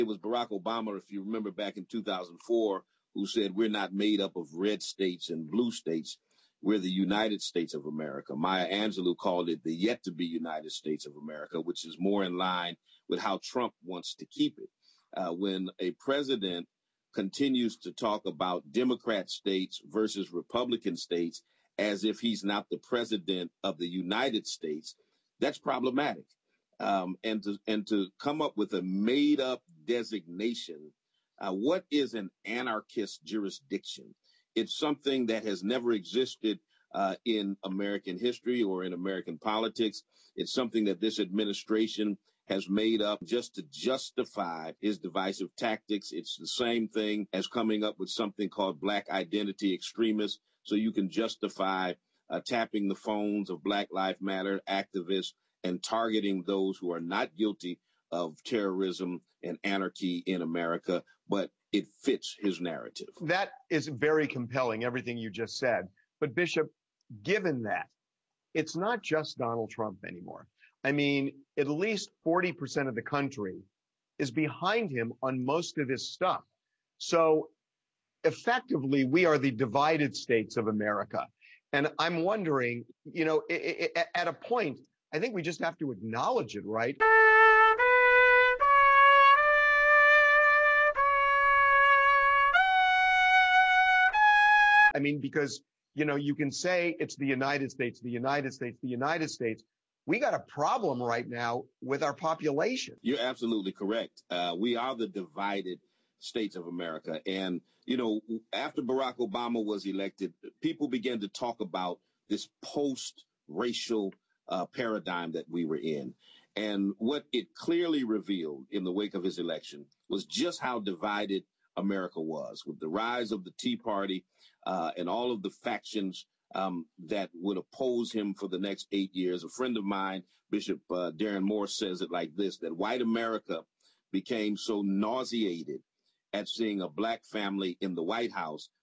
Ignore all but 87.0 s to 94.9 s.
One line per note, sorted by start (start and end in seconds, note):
87.00 87.77 A4
87.78 88.57 B4
88.60 89.36 C#5
89.36 90.94 D5
90.95 92.53 C#5
92.53 94.11 F#5
94.12 94.91 G#5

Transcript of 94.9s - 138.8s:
I mean, because, you know, you can say it's the United States, the United States, the United States. We got a problem right now with our population. You're absolutely correct. Uh, we are the divided states of America. And, you know, after Barack Obama was elected, people began to talk about this post racial uh, paradigm that we were in. And what it clearly revealed in the wake of his election was just how divided America was with the rise of the Tea Party uh, and all of the factions um, that would oppose him for the next eight years. A friend of mine, Bishop uh, Darren Moore, says it like this that white America became so nauseated at seeing a black family in the White House